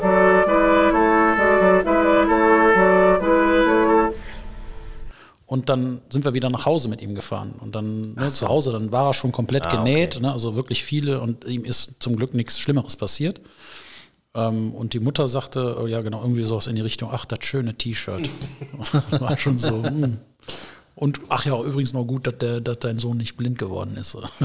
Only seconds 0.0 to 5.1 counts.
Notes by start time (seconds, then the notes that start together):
0.00 F#3 F#4 A4 D5
0.45 G#3 E4 B4
0.91 A3 A4 C#5
1.36 G#3 F#4 D5
1.59 F#3
1.82 G#3 E4 B4 E5
2.03 D5
2.27 A3 A4 C#5
2.74 F#3 F#4 D5
3.19 G#3 E4 B4
3.64 A3 C#5
3.87 A4